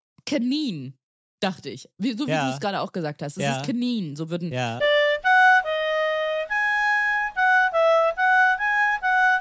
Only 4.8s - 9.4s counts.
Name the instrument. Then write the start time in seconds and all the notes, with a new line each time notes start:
clarinet
4.80 D5
5.23 F#5
5.63 D#5
6.48 G#5
7.35 F#5
7.71 E5
8.16 F#5
8.57 G#5
9.01 F#5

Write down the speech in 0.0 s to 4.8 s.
Kanin, dachte ich. Wie, so wie Ja. du es gerade auch gesagt hast. Es Ja. ist Kanin. So würden Ja.